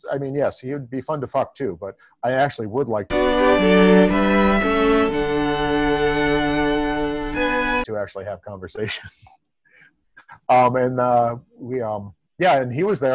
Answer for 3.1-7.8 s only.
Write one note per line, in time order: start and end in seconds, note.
3.10 3.58 B3
3.10 4.60 D4
3.10 3.33 F#4
3.10 4.09 D5
3.38 3.61 G4
3.58 4.08 F#3
3.58 4.09 A4
4.09 4.59 G3
4.09 4.59 B4
4.09 5.10 E5
4.61 5.08 A3
4.61 5.11 C#4
4.61 7.35 A4
5.08 7.33 D3
5.08 7.84 D4
5.08 7.33 F#5
7.33 7.84 B3
7.33 7.84 B4
7.33 7.83 G#5